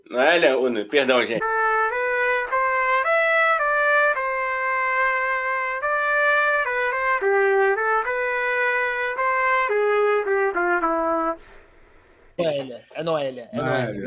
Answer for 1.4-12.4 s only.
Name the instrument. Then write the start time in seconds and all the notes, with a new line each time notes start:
trumpet
1.40 A4
1.91 B4
2.51 C5
3.04 E5
3.59 D5
4.15 C5
5.82 D5
6.65 B4
6.92 C5
7.21 G4
7.76 A4
8.05 B4
9.17 C5
9.69 G#4
10.25 G4
10.54 F4
10.82 E4